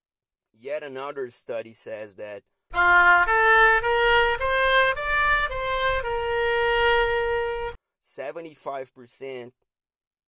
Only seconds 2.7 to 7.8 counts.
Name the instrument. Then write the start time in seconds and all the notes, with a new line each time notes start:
oboe
2.73 F4
3.26 A4
3.81 A#4
4.39 C5
4.95 D5
5.49 C5
6.03 A#4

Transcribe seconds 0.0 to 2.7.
Yet another study says that